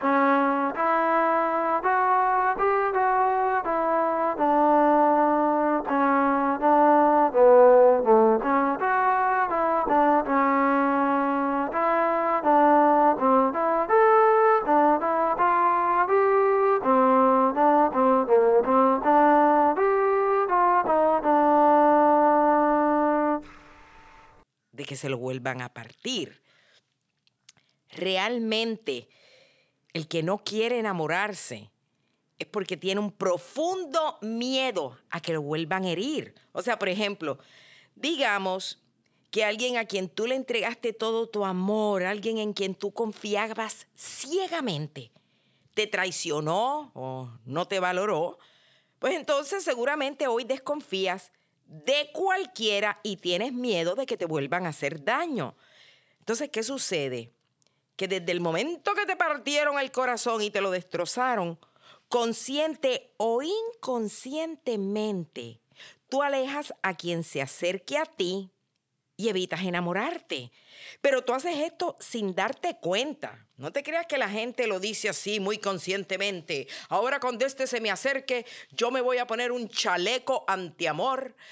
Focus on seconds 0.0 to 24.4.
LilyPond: \new Staff \with { instrumentName = "trombone" } { \time 4/4 \tempo 4 = 82 cis'4 e'4. fis'4 g'8 | fis'4 e'4 d'2 | cis'4 d'4 b4 a8 cis'8 | fis'4 e'8 d'8 cis'2 |
e'4 d'4 c'8 e'8 a'4 | d'8 e'8 f'4 g'4 c'4 | d'8 c'8 ais8 c'8 d'4 g'4 | f'8 dis'8 d'2. | }